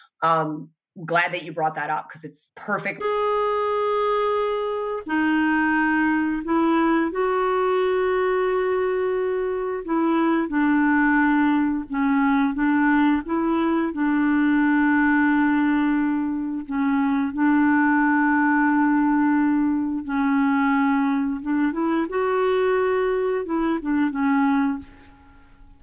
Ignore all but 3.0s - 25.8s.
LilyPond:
\new Staff \with { instrumentName = "clarinet" } { \time 4/4 \tempo 4 = 88 gis'2. dis'4~ | dis'4 e'4 fis'2~ | fis'2 e'4 d'4~ | d'4 cis'4 d'4 e'4 |
d'1 | cis'4 d'2.~ | d'4 cis'2 d'8 e'8 | fis'2 e'8 d'8 cis'4 | }